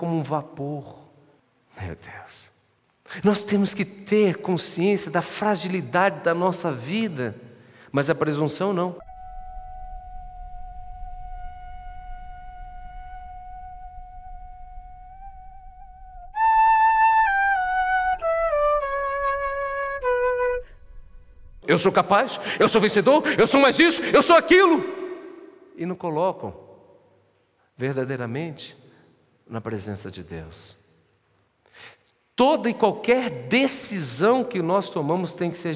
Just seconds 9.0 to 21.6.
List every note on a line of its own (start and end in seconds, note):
9.00 16.34 F#5
16.34 17.26 A5
17.26 17.54 G5
17.54 18.15 F#5
18.21 18.50 E5
18.50 18.80 D5
18.80 20.01 C#5
20.01 20.62 B4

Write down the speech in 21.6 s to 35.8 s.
Eu sou capaz, eu sou vencedor, eu sou mais isso, eu sou aquilo e não colocam verdadeiramente na presença de Deus. Toda e qualquer decisão que nós tomamos tem que ser